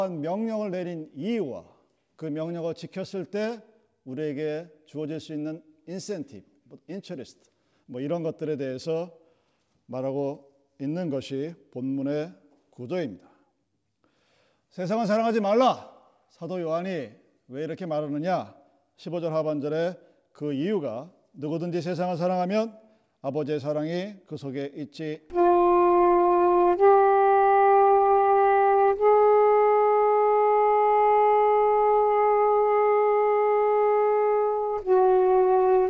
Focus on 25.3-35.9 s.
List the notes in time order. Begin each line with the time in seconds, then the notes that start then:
25.30 F4
26.75 G4
28.95 G#4
34.82 F#4